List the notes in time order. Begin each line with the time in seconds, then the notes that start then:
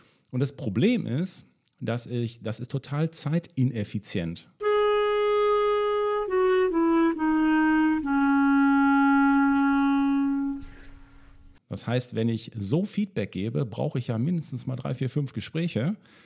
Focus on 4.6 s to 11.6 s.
4.60 G#4
6.27 F#4
6.70 E4
7.15 D#4
8.01 C#4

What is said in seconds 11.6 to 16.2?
Das heißt, wenn ich so Feedback gebe, brauche ich ja mindestens mal drei, vier, fünf Gespräche,